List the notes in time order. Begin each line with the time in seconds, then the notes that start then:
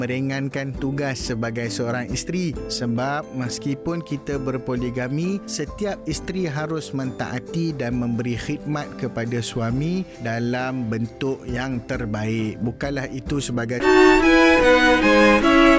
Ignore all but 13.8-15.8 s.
13.80 D#4 F#4 A5
14.18 E4 B4 G#5
14.61 B3 D#4 F#5
15.01 G#3 C5 G#5
15.40 C#4 E4 C#5 E5